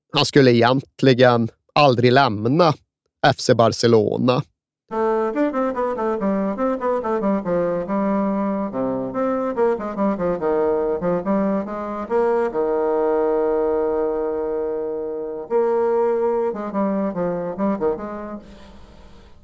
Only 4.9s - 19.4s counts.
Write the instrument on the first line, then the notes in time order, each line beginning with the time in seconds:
bassoon
4.90 A3
5.34 D4
5.52 C4
5.74 B3
5.96 A3
6.20 G3
6.56 C4
6.80 B3
7.02 A3
7.20 G3
7.44 F3
7.86 G3
8.71 C3
9.13 C4
9.55 A#3
9.78 G#3
9.95 G3
10.17 F3
10.39 D#3
11.00 F3
11.25 G3
11.65 G#3
12.08 A#3
12.51 D#3
15.49 A#3
16.53 G#3
16.72 G3
17.13 F3
17.57 G3
17.79 D#3
17.96 G#3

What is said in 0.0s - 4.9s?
han skulle egentligen aldrig lämna FC Barcelona.